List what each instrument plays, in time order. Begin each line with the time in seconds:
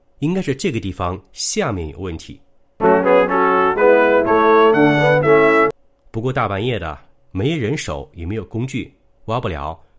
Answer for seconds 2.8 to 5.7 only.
2.80 tuba F#3, trombone A3, horn C#4, trumpet F#4
3.03 trombone B3, trumpet G#4
3.27 trombone C#4, horn F#4, trumpet A4
3.74 tuba G#3, trombone B3, horn E4, trumpet B4
4.24 trombone A3, tuba A3, trumpet C#5
4.71 tuba D3, horn D4, trumpet F#5
5.00 trombone B3
5.20 tuba A3, trombone C#4, horn E4, trumpet E5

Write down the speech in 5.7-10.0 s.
不过大半夜的，没人手也没有工具，挖不了，